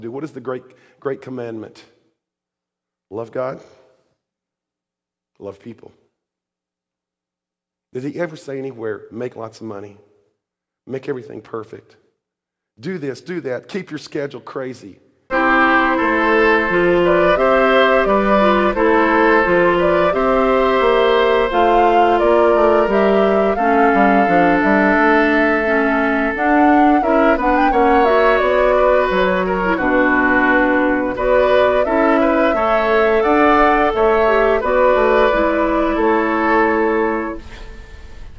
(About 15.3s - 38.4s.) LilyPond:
<<
  \new Staff \with { instrumentName = "flute" } { \time 4/4 \tempo 4 = 87 c''2~ c''8 d''8 e''4 | d''4 c''4. d''8 e''4~ | e''4 f''4 d''4 e''4 | f''4. e''2~ e''8 |
fis''4 e''8 fis''16 g''16 fis''8 e''8 d''4 | cis''4 b'2 d''4 | e''2 fis''4 e''4 | d''2 cis''2 | }
  \new Staff \with { instrumentName = "oboe" } { \time 4/4 g'4 a'4. b'8 c''4 | b'4 a'4. b'8 c''4~ | c''2 ais'2 | a'1~ |
a'4 ais'8 b'8 cis''4. b'8~ | b'8 ais'8 fis'2 b'4 | a'8 b'8 cis''4 d''4 cis''4 | b'2 a'2 | }
  \new Staff \with { instrumentName = "clarinet" } { \time 4/4 e'2 f'4 g'4~ | g'8 f'8 e'4 f'4 g'4~ | g'4 f'2 g'4 | cis'4 d'2 cis'4 |
d'4 e'8 d'8 cis'8 fis'4.~ | fis'8. e'16 d'2 fis'4 | e'4 a'2~ a'8 g'8 | fis'4 e'2. | }
  \new Staff \with { instrumentName = "bassoon" } { \time 4/4 c'4 a4 f4 c'4 | g4 a4 f4 c'4 | ais4 a4 ais8 a8 g4 | a8 g8 f8 g8 a2 |
d'4 cis'8 b8 ais4 b4 | fis4 b,2 b4 | cis'4 a4 d'4 a4 | b8 a8 gis4 a2 | }
>>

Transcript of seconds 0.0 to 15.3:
do? What is the great, great commandment? Love God, love people. Did he ever say anywhere, make lots of money, make everything perfect? Do this, do that, keep your schedule crazy,